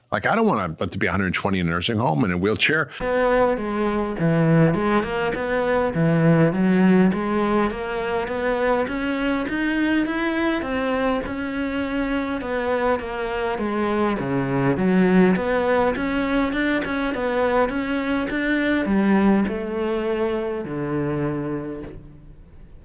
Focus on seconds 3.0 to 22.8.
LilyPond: \new Staff \with { instrumentName = "cello" } { \time 4/4 \tempo 4 = 102 b4 gis4 e4 gis8 ais8 | b4 e4 fis4 gis4 | ais4 b4 cis'4 dis'4 | e'4 c'4 cis'2 |
b4 ais4 gis4 cis4 | fis4 b4 cis'4 d'8 cis'8 | b4 cis'4 d'4 g4 | a2 d2 | }